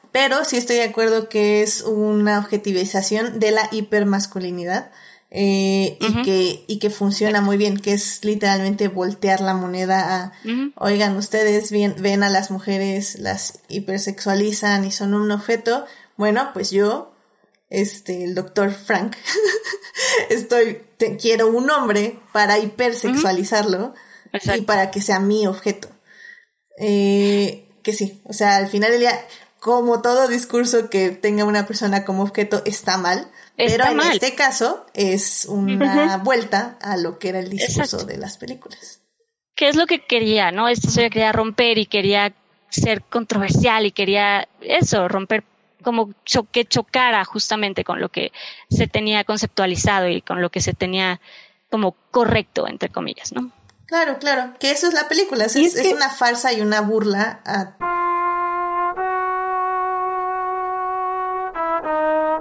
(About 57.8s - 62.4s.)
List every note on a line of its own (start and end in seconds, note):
57.80 58.96 F4
58.96 61.54 F#4
61.54 61.83 E4
61.83 62.40 D#4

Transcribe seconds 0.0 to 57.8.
Pero sí estoy de acuerdo que es una objetivización de la hipermasculinidad. Eh, y, que, y que funciona muy bien, que es literalmente voltear la moneda a, oigan, ustedes ven a las mujeres, las hipersexualizan y son un objeto, bueno, pues yo este, el doctor Frank, estoy, te, quiero un hombre para hipersexualizarlo y para que sea mi objeto. Eh, que sí, o sea, al final del día, como todo discurso que tenga una persona como objeto está mal, pero en este caso es una vuelta a lo que era el discurso de las películas. ¿Qué es lo que quería, no? Esto se quería romper y quería ser controversial y quería eso, romper como que chocara justamente con lo que se tenía conceptualizado y con lo que se tenía como correcto, entre comillas, ¿no? Claro, claro, que eso es la película, es, es, una farsa y una burla a